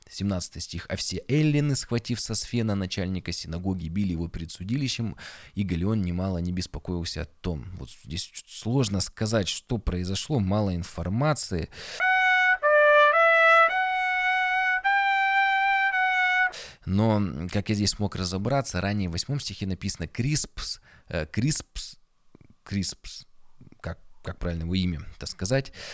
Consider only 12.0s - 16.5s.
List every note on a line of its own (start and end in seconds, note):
12.00 12.56 F#5
12.62 13.12 D5
13.12 13.68 E5
13.69 14.81 F#5
14.83 15.92 G5
15.92 16.48 F#5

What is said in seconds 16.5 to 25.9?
но, как я здесь смог разобраться, ранее в 8 стихе написано «Криспс», э, «Криспс», «Криспс», как как правильно его имя, так сказать.